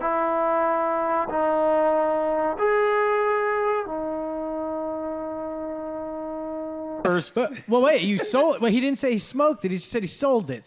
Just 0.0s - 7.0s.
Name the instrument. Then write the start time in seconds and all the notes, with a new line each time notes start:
trombone
0.00 E4
1.29 D#4
2.58 G#4
3.85 D#4